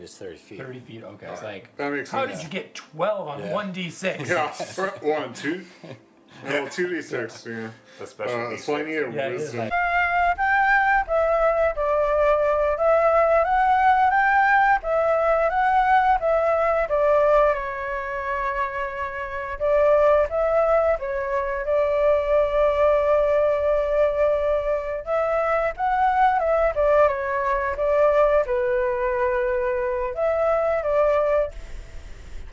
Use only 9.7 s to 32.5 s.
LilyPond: \new Staff \with { instrumentName = "flute" } { \time 4/4 \tempo 4 = 88 f''4 g''4 e''4 d''4~ | d''8 e''4 fis''4 g''4 e''8~ | e''8 fis''4 e''4 d''4 cis''8~ | cis''2~ cis''8 d''4 e''8~ |
e''8 cis''4 d''2~ d''8~ | d''2~ d''8 e''4 fis''8~ | fis''8 e''8 d''8 cis''4 d''4 b'8~ | b'2 e''4 d''4 | }